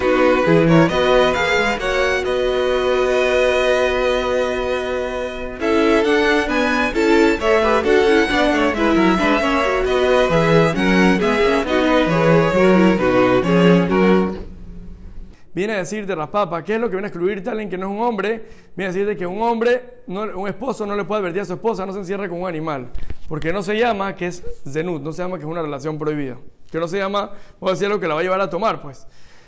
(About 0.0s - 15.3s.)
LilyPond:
<<
  \new Staff \with { instrumentName = "violin" } { \time 4/4 \tempo 4 = 134 b'4. cis''8 dis''4 f''4 | fis''4 dis''2.~ | dis''1~ | dis''8 e''4 fis''4 gis''4 a''8~ |
a''8 e''4 fis''2 e''8~ | e''2 dis''4 e''4 | fis''4 e''4 dis''4 cis''4~ | cis''4 b'4 cis''4 ais'4 | }
  \new Staff \with { instrumentName = "violin" } { \time 4/4 fis'4 gis'8 ais'8 b'2 | cis''4 b'2.~ | b'1~ | b'8 a'2 b'4 a'8~ |
a'8 cis''8 b'8 a'4 d''8 cis''8 b'8 | ais'8 b'8 cis''4 b'2 | ais'4 gis'4 fis'8 b'4. | ais'4 fis'4 gis'4 fis'4 | }
  \new Staff \with { instrumentName = "viola" } { \time 4/4 dis'4 e'4 fis'4 gis'4 | fis'1~ | fis'1~ | fis'8 e'4 d'4 b4 e'8~ |
e'8 a'8 g'8 fis'8 e'8 d'4 e'8~ | e'8 d'8 cis'8 fis'4. gis'4 | cis'4 b8 cis'8 dis'4 gis'4 | fis'8 e'8 dis'4 cis'2 | }
  \new Staff \with { instrumentName = "cello" } { \time 4/4 b4 e4 b4 ais8 gis8 | ais4 b2.~ | b1~ | b8 cis'4 d'2 cis'8~ |
cis'8 a4 d'8 cis'8 b8 a8 gis8 | fis8 gis8 ais4 b4 e4 | fis4 gis8 ais8 b4 e4 | fis4 b,4 f4 fis4 | }
>>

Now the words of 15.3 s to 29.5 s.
Viene a decirte, Raspapa, ¿qué es lo que viene a excluirte a alguien que no es un hombre? Viene a decirte que un hombre, no, un esposo no le puede advertir a su esposa, no se encierre con un animal. Porque no se llama que es Zenut, no se llama que es una relación prohibida. Que no se llama, voy a decir algo que la va a llevar a tomar, pues.